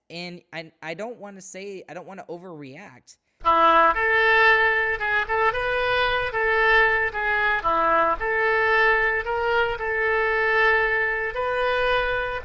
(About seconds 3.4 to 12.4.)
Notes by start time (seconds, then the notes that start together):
3.44 E4
3.94 A4
4.99 G#4
5.28 A4
5.52 B4
6.32 A4
7.12 G#4
7.62 E4
8.19 A4
9.25 A#4
9.78 A4
11.34 B4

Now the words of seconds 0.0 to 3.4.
And i, I don't want to say i don't want to overreact